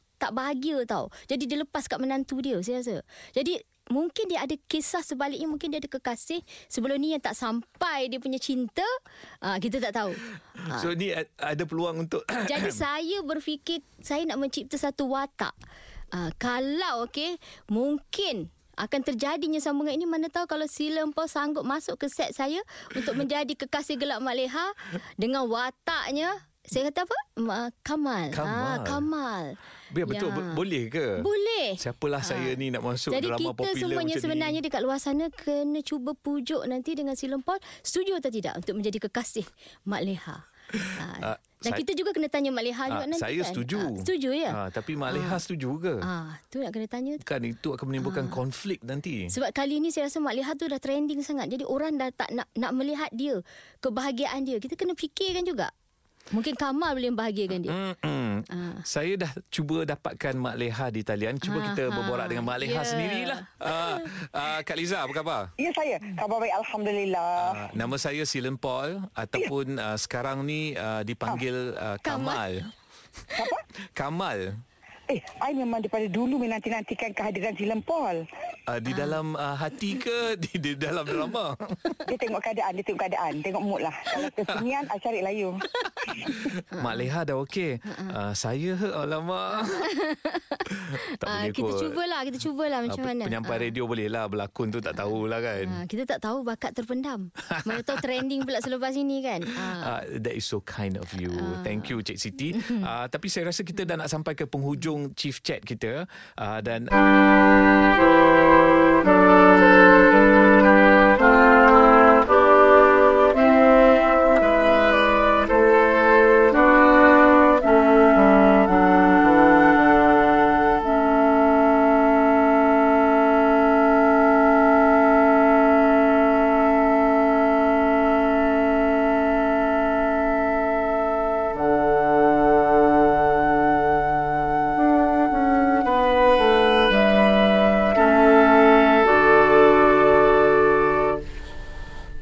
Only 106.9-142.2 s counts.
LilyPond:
<<
  \new Staff \with { instrumentName = "flute" } { \time 4/4 \tempo 4 = 56 b'4 c''4 d''8 c''8 b'4 | c''4 d''4 e''4. d''8 | c''4 d''4 e''4 fis''4~ | fis''4 e''2.~ |
e''1~ | e''2. fis''4~ | fis''1 | e''2 d''2 | }
  \new Staff \with { instrumentName = "oboe" } { \time 4/4 g'2 a'4. g'8 | f'8 e'8 d'4 c'4 b'4 | a'4 fis'4 a'2~ | a'1~ |
a'1~ | a'1~ | a'2. b'4~ | b'4 a'2. | }
  \new Staff \with { instrumentName = "clarinet" } { \time 4/4 d'4 e'4 d'2 | c'4 g'4 e'2~ | e'4 d'4 cis'4 d'4~ | d'4 cis'2.~ |
cis'1~ | cis'2. d'4~ | d'1~ | d'4 cis'4 fis'2 | }
  \new Staff \with { instrumentName = "bassoon" } { \time 4/4 g4 e4 fis4 g4 | a4 b4 c'4 gis4 | a4 b4 a8 g8 fis8 e8 | d4 a2.~ |
a1~ | a2. d4~ | d2 d'8 cis'8 b8 a8 | g4 a4 d2 | }
>>